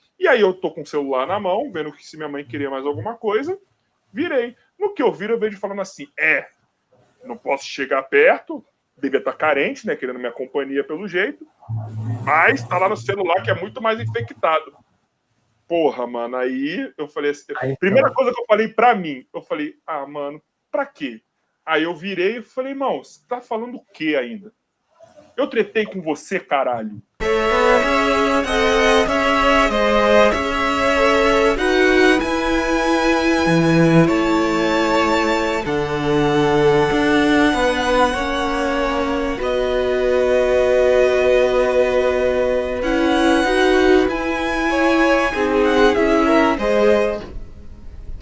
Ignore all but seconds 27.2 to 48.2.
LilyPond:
<<
  \new Staff \with { instrumentName = "violin" } { \time 4/4 \tempo 4 = 96 e''2 fis''4 e''4 | dis''4 e''2 fis''4 | gis''2. a''4~ | a''4. fis''2~ fis''8~ |
fis''2.~ fis''8 dis''8~ | dis''1~ | dis''4 fis''2 gis''4~ | gis''4. fis''8 e''4 dis''4 | }
  \new Staff \with { instrumentName = "violin" } { \time 4/4 cis''2 dis''4 cis''4 | c''4 cis''2 b'4~ | b'2. cis''4~ | cis''4. a'2~ a'8~ |
a'8 b'4 cis''2 b'8~ | b'1~ | b'1 | cis''4 gis'4. ais'8 c''4 | }
  \new Staff \with { instrumentName = "viola" } { \time 4/4 a'4 gis'4 a'4 gis'4~ | gis'2 a'4 fis'4 | e'1~ | e'4. d'2~ d'8~ |
d'4. cis'2 fis'8~ | fis'1~ | fis'4 e'4 fis'4 e'4~ | e'4 dis'4 e'4 gis'4 | }
  \new Staff \with { instrumentName = "cello" } { \time 4/4 a8 b8 cis'4 c'4 cis'4 | gis4 cis'2 dis'4 | e'2 e4 a4~ | a4. d2 d'8~ |
d'8 b4 ais2 b8~ | b1~ | b4 cis'4 dis'4 e'4~ | e'4 c'4 cis'4 gis4 | }
>>